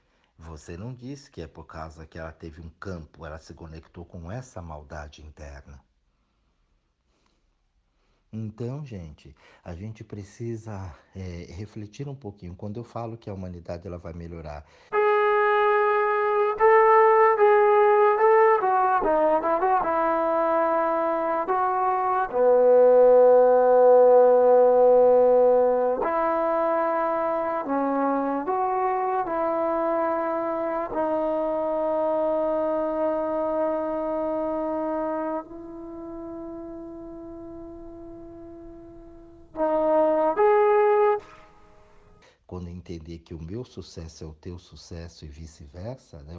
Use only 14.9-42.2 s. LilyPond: \new Staff \with { instrumentName = "trombone" } { \time 4/4 \tempo 4 = 73 gis'2 a'4 gis'4 | a'8 fis'8 dis'8 e'16 fis'16 e'2 | fis'4 b2.~ | b4. e'2 cis'8~ |
cis'8 fis'4 e'2 dis'8~ | dis'1~ | dis'4 e'2.~ | e'2 dis'4 gis'4 | }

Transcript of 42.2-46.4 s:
quando entender que o meu sucesso é o teu sucesso e vice-versa, né?